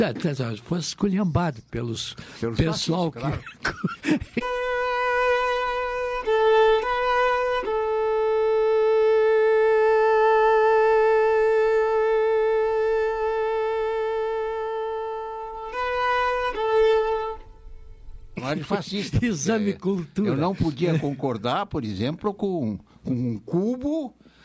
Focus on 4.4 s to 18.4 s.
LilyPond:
\new Staff \with { instrumentName = "violin" } { \time 4/4 \tempo 4 = 148 b'1~ | b'8 a'4. b'2 | a'1~ | a'1~ |
a'1~ | a'1~ | a'1 | b'2 a'2 | }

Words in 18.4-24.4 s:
Chamaram de fascista. Exame É, cultura. Eu não podia concordar, por exemplo, com, com um cubo,